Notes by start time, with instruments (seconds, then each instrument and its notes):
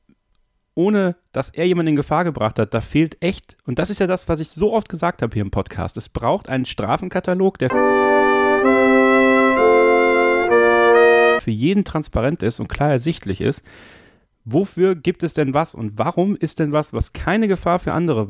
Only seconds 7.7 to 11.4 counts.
7.70 tuba B3, trombone D4, horn G4, trumpet D5
8.62 tuba C4, trombone C4, trumpet E5
9.56 tuba A3, horn F4, trumpet F5
10.47 trombone A#3, tuba A#3, trumpet D5
10.93 trumpet D#5